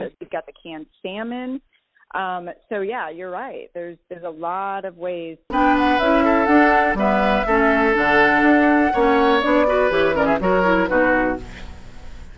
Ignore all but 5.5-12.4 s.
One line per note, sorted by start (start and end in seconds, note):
5.50 5.99 B3
5.50 6.00 D4
5.50 6.24 B4
5.50 5.77 G5
5.77 5.99 F#5
5.99 6.47 C#4
5.99 6.47 E4
5.99 6.45 E5
6.24 6.97 A4
6.45 6.96 D4
6.45 6.94 D4
6.45 6.94 F#5
6.94 7.43 G3
6.94 7.45 B3
6.94 7.46 B4
6.94 7.95 E5
7.46 7.95 A3
7.46 7.93 C#4
7.46 8.92 A4
7.93 8.42 D3
7.93 8.90 D4
7.93 9.41 F#5
8.42 8.91 D4
8.93 9.43 A#3
8.93 9.41 C#4
8.93 9.66 C#5
9.41 9.90 B3
9.41 9.65 D4
9.41 9.90 D5
9.66 9.89 F#4
9.66 10.15 B4
9.89 10.39 E3
9.89 10.13 G4
9.89 10.15 C#5
10.13 10.38 C#4
10.13 10.25 A#4
10.13 10.26 D5
10.25 10.37 G#4
10.25 10.38 E5
10.39 10.89 F#3
10.39 10.63 F#4
10.39 10.89 A#4
10.39 10.87 C#5
10.63 10.87 E4
10.87 11.38 B2
10.87 11.36 D#4
10.87 11.38 F#4
10.87 11.35 B4